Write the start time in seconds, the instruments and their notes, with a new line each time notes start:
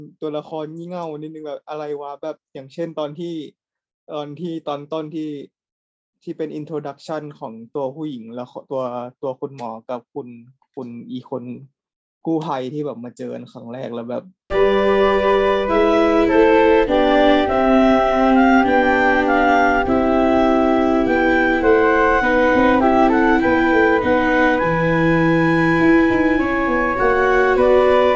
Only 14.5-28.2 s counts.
14.50 tuba G3, viola G4, flute B4, clarinet D5
15.68 tuba G#3, viola E4, clarinet E5
16.27 tuba A3, flute A4, clarinet C5
16.87 tuba B3, viola D4, flute G4, clarinet D5
17.47 viola C4, tuba C4, clarinet E5
18.35 clarinet F5
18.63 tuba B3, viola D4, clarinet G5
19.26 clarinet F5
19.86 tuba C4, viola E4, clarinet E5
21.05 tuba B3, clarinet G5
21.61 tuba A3, flute C5, clarinet F#5
22.21 tuba B3, viola D#4, flute B4
22.53 tuba C4
22.80 viola E4, flute G4, clarinet E5
23.09 flute A4, clarinet F#5
23.40 tuba B3, flute B4, clarinet G5
23.72 tuba A3
24.00 tuba B3, viola D#4, clarinet F#5
24.58 tuba E3, viola E4, clarinet G#5
25.79 tuba E4
26.09 tuba D#4
26.38 tuba C#4, flute C#5
26.67 tuba B3
26.95 tuba A#3, viola F#4, clarinet F#5
27.56 tuba B3, flute B4, clarinet D5